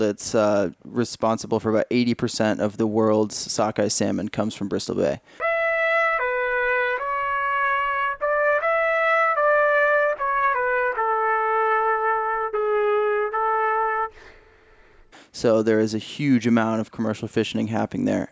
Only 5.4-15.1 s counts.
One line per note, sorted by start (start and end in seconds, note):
5.40 6.19 E5
6.19 6.98 B4
6.98 8.17 C#5
8.21 8.60 D5
8.61 9.35 E5
9.35 10.14 D5
10.18 10.54 C#5
10.54 10.93 B4
10.96 12.53 A4
12.53 13.32 G#4
13.32 14.11 A4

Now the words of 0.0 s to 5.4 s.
It's uh, responsible for about 80% of the world's sockeye salmon comes from Bristol Bay.